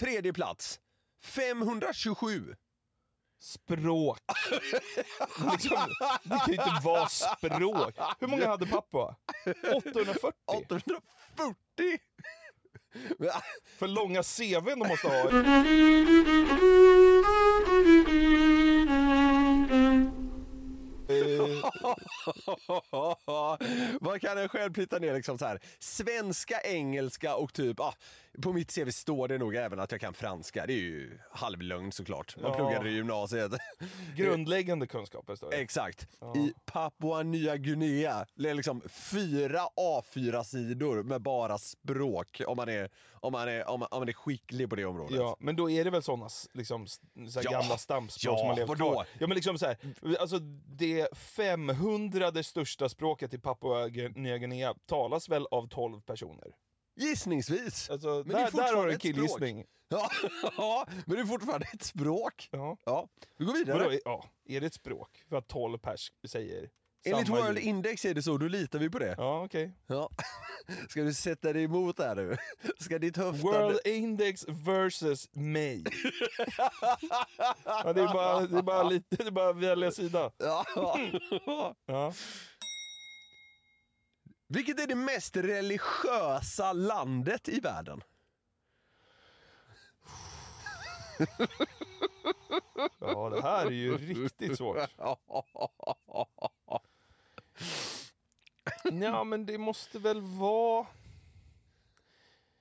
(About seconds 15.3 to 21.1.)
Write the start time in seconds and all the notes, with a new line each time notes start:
15.30 B3
15.44 C#4
15.64 D#4
16.07 E4
16.25 D#4
16.48 C#4
16.57 F#4
17.23 G#4
17.66 F#4
17.84 E4
18.06 D#4
18.86 C#4
19.69 C4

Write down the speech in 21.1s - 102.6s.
I... Man kan jag själv plita ner liksom så här. svenska, engelska och typ, ah, på mitt CV står det nog även att jag kan franska. Det är ju halvlögn såklart. Man Ja. pluggade i gymnasiet. Grundläggande kunskaper står det. Exakt. I Papua Nya Guinea, det är liksom fyra A4-sidor med bara språk om man är, om man är, om man, om man är skicklig på det området. Ja, men då är det väl såna s- liksom, så Ja. gamla stammspråk Ja, som har levt vadå? kvar? Ja, men liksom så här, alltså det 500 största språket i Papua Nya Guinea talas väl av 12 personer? Gissningsvis. Alltså, Men det är där, där har du ett killgissning. Ja, ja, men det är fortfarande ett språk. Ja. Ja, vi går vidare. Vadå, ja, är det ett språk? För att 12 pers säger Enligt samma World ljud? Index är det så, då litar vi på det. Ja, okej. Ja. Ska du sätta dig emot där nu? Ska ditt höftande... World Index versus mig. ja, det, är bara, det är bara lite, det är bara att välja sida. Ja. Ja. Vilket är det mest religiösa landet i världen? ja, det här är ju riktigt svårt. Ja, men det måste väl vara...